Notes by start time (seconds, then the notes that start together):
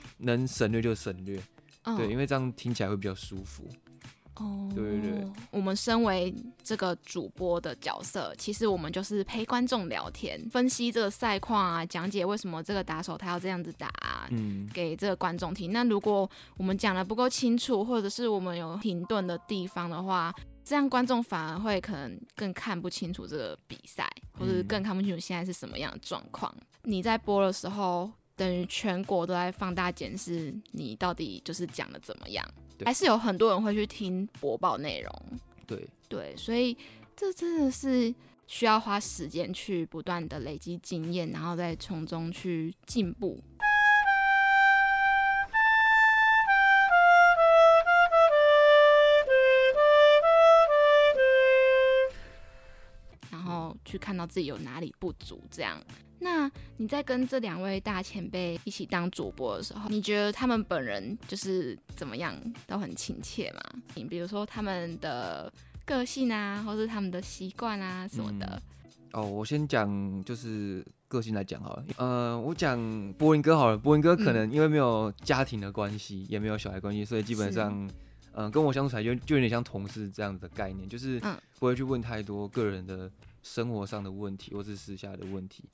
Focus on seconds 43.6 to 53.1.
43.60 G#5
44.04 G5
45.52 A5
46.46 G5
46.89 F5
47.36 E5
47.84 F5
48.10 E5
48.29 D5
49.26 C5
49.74 D5
50.21 E5
50.67 D5
51.15 C5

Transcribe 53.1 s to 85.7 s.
然后去看到自己有哪里不足。这样，那你在跟这两位大前辈一起当主播的时候，你觉得他们本人就是怎么样，都很亲切吗？你比如说他们的。个性啊，或是他们的习惯啊什么的。哦，我先讲就是个性来讲好了。呃，我讲波音哥好了。波音哥可能因为没有家庭的关系，也没有小孩关系，所以基本上，嗯，跟我相处起来就就有点像同事这样的概念，就是不会去问太多个人的生活上的问题，或是私下的问题。